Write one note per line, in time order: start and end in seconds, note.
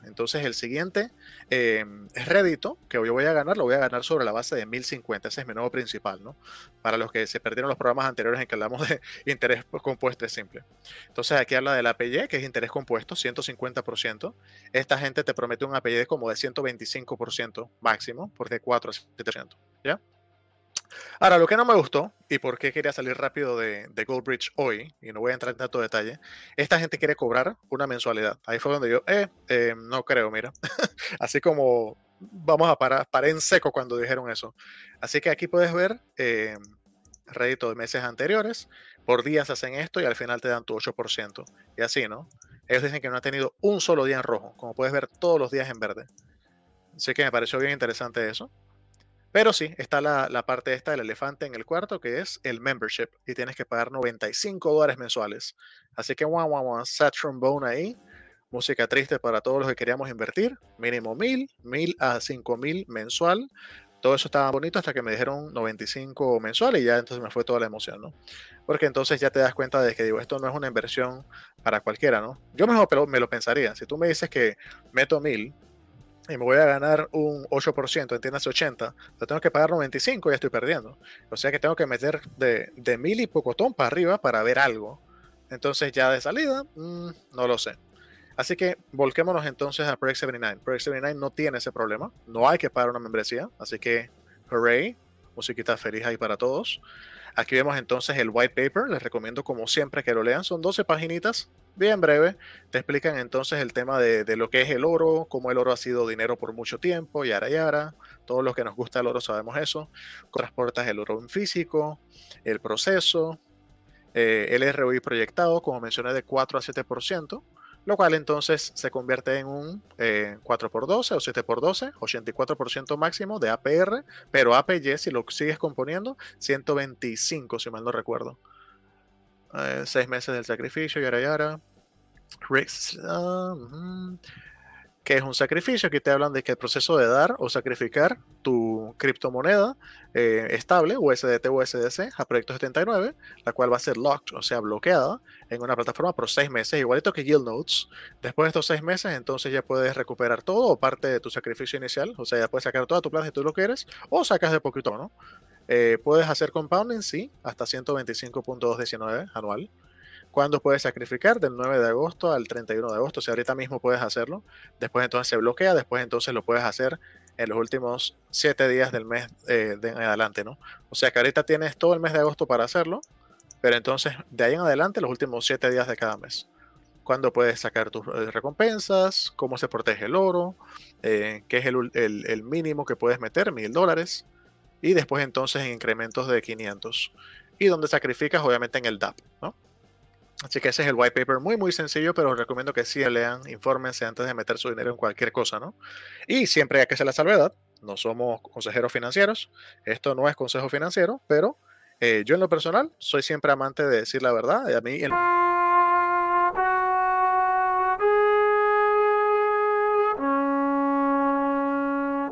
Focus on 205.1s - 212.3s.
205.10 206.54 F4
206.56 207.99 F#4
207.99 210.16 G#4
210.16 212.32 C#4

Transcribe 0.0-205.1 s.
Entonces el siguiente eh, rédito que yo voy a ganar, lo voy a ganar sobre la base de 1050. Ese es mi nuevo principal, ¿no? Para los que se perdieron los programas anteriores en que hablamos de interés compuesto simple. Entonces aquí habla del APY, que es interés compuesto, 150% esta gente te promete un APY como de 125% máximo, por de 4 a 7%. ¿Ya? Ahora, lo que no me gustó y por qué quería salir rápido de, de, Goldbridge hoy, y no voy a entrar en tanto detalle, esta gente quiere cobrar una mensualidad. Ahí fue donde yo, eh, eh no creo, mira. Así como vamos a parar, paré en seco cuando dijeron eso. Así que aquí puedes ver eh, rédito de meses anteriores, por días hacen esto y al final te dan tu 8%. Y así, ¿no? Ellos dicen que no ha tenido un solo día en rojo, como puedes ver todos los días en verde. Así que me pareció bien interesante eso. Pero sí, está la, parte esta del elefante en el cuarto, que es el membership, y tienes que pagar 95 dólares mensuales. Así que, one, one, one, sad trombone ahí. Música triste para todos los que queríamos invertir. Mínimo 1000, 1000 a 5000 mensual todo eso estaba bonito hasta que me dijeron 95 mensuales y ya entonces me fue toda la emoción, ¿no? Porque entonces ya te das cuenta de que digo, esto no es una inversión para cualquiera, ¿no? Yo mejor me lo pensaría. Si tú me dices que meto 1000 y me voy a ganar un 8%, entiendas 80, yo tengo que pagar 95 y ya estoy perdiendo. O sea que tengo que meter de, de 1000 y pocotón para arriba para ver algo. Entonces ya de salida, mm, no lo sé. Así que volquémonos entonces a Project 79. Project 79 no tiene ese problema, no hay que pagar una membresía, así que hooray, musiquita feliz ahí para todos. Aquí vemos entonces el white paper, les recomiendo como siempre que lo lean, son 12 paginitas, bien breve, te explican entonces el tema de, lo que es el oro, cómo el oro ha sido dinero por mucho tiempo, yara yara, todos los que nos gusta el oro sabemos eso, transportas el oro en físico, el proceso, eh, el ROI proyectado, como mencioné, de 4 a 7%, lo cual entonces se convierte en un 4x12 o 7x12, 84% máximo de APR, pero APY, si lo sigues componiendo, 125, si mal no recuerdo. Eh, seis meses del sacrificio, yara yara. Uh, ¿Qué que es un sacrificio. Aquí te hablan de que el proceso de dar o sacrificar tu criptomoneda eh, estable, USDT o USDC, a Proyecto 79, la cual va a ser locked, o sea, bloqueada en una plataforma por seis meses, igualito que Yield Notes. Después de estos seis meses, entonces ya puedes recuperar todo o parte de tu sacrificio inicial, o sea, ya puedes sacar toda tu plata si tú lo quieres, o sacas de poquito, ¿no? Eh, puedes hacer compounding, sí, hasta 125.219 anual. ¿Cuándo puedes sacrificar? Del 9 de agosto al 31 de agosto. Si ahorita mismo puedes hacerlo. Después entonces se bloquea. Después entonces lo puedes hacer en los últimos 7 días del mes eh, de en adelante, ¿no? O sea que ahorita tienes todo el mes de agosto para hacerlo. Pero entonces de ahí en adelante los últimos 7 días de cada mes. ¿Cuándo puedes sacar tus eh, recompensas? ¿Cómo se protege el oro? Eh, ¿Qué es el, mínimo que puedes meter? Mil dólares. Y después entonces en incrementos de 500. Y donde sacrificas obviamente en el DAP, ¿no? Así que ese es el white paper, muy muy sencillo, pero os recomiendo que sí lean, infórmense antes de meter su dinero en cualquier cosa, ¿no? Y siempre hay que hacer la salvedad, no somos consejeros financieros, esto no es consejo financiero, pero eh, yo en lo personal soy siempre amante de decir la verdad, a mí en